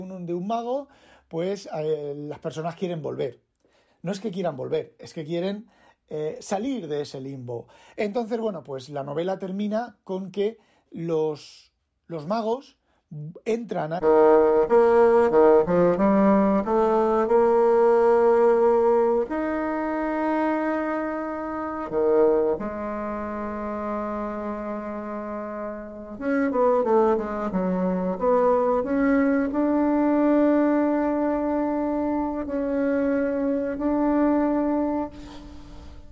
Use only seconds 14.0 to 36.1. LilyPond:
\new Staff \with { instrumentName = "bassoon" } { \time 4/4 \tempo 4 = 91 dis4 ais4 dis8 f8 g4 | a4 ais2. | dis'1 | dis4 gis2.~ |
gis2~ gis8 cis'8 b8 a8 | gis8 fis4 b4 cis'4 d'8~ | d'1 | cis'2 d'2 | }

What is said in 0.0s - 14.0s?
un, de un mago, pues eh, las personas quieren volver no es que quieran volver, es que quieren eh, salir de ese limbo. Entonces, bueno, pues la novela termina con que los, los magos entran a